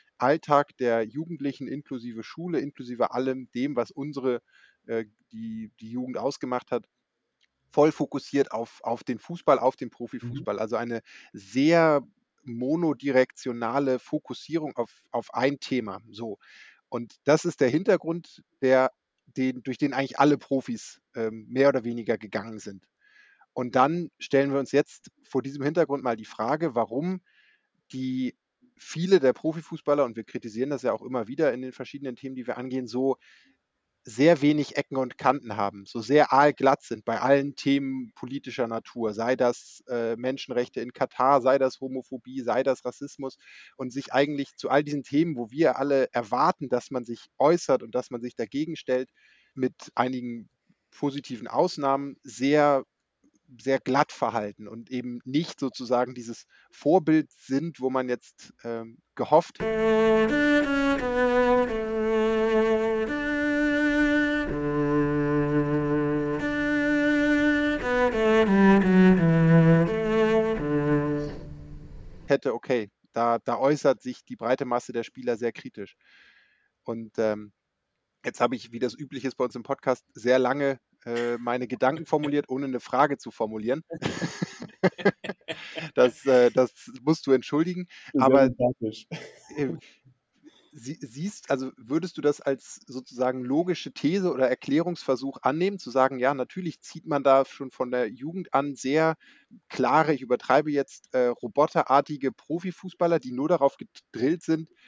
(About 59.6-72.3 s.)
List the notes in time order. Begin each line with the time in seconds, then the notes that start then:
59.60 A3
60.29 D4
60.63 C#4
60.99 B3
61.68 A3
63.07 D4
64.50 D3
66.40 D4
67.82 B3
68.12 A3
68.46 G3
68.83 F#3
69.18 E3
69.86 A3
70.58 D3